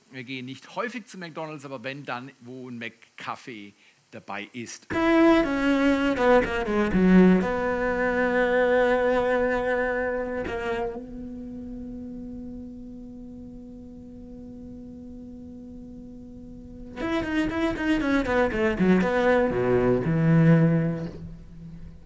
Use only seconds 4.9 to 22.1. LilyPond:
\new Staff \with { instrumentName = "cello" } { \time 4/4 \tempo 4 = 119 e'4 cis'4. b8 ais8 gis8 | fis4 b2.~ | b2. ais4 | b1~ |
b1~ | b1 | e'8 dis'8 e'8 dis'8 cis'8 b8 a8 fis8 | b4 b,4 e2 | }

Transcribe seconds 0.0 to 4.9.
wir gehen nicht häufig zu McDonald's, aber wenn dann, wo ein McCafe dabei ist.